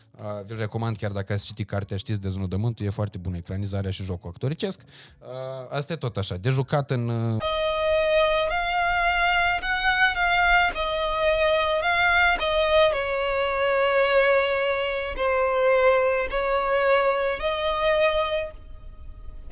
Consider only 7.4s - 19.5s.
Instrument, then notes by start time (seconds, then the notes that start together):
violin
7.40 D#5
8.50 F5
9.61 F#5
10.15 F5
10.74 D#5
11.82 F5
12.39 D#5
12.92 C#5
15.16 C5
16.30 C#5
17.39 D#5